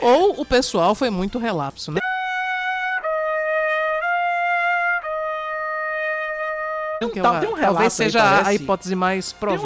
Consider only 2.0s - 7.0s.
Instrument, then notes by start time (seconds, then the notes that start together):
trumpet
2.00 F#5
3.02 D#5
4.01 F5
5.02 D#5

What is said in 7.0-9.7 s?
Tem um Que tal- eu- tem um relato talvez aí, seja a parece. hipótese mais Tem provável.